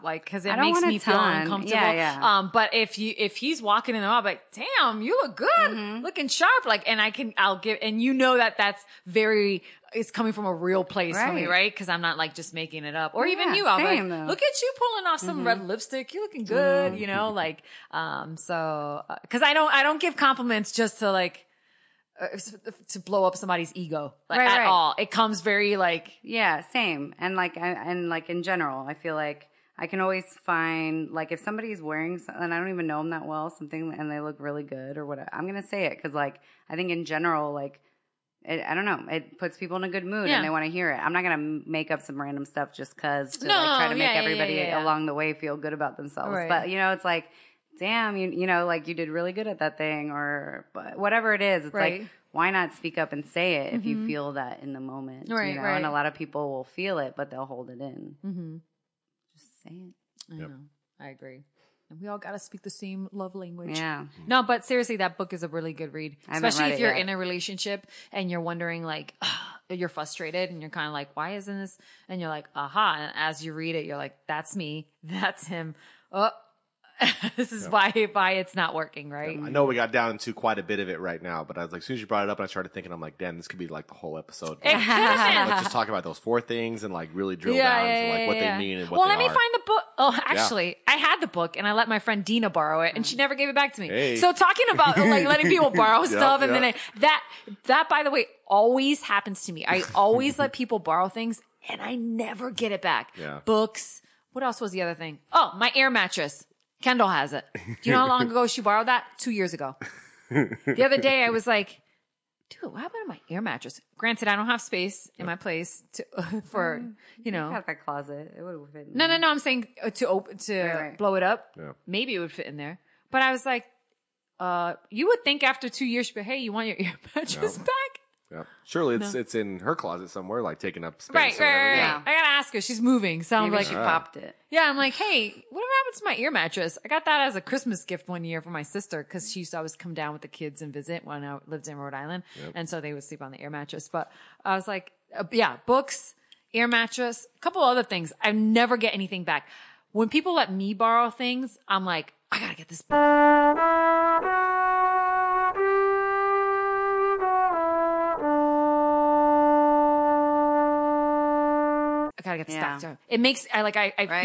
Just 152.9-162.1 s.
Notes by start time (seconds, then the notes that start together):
152.90 D4
153.56 E4
154.22 F#4
155.55 G4
157.19 F#4
157.52 E4
158.18 D4